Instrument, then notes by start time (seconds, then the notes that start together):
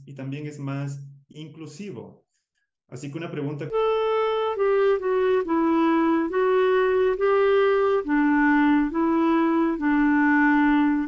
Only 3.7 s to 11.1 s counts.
clarinet
3.70 A4
4.56 G4
4.99 F#4
5.45 E4
6.29 F#4
7.17 G4
8.04 D4
8.91 E4
9.78 D4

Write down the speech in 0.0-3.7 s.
y también es más inclusivo. Así que una pregunta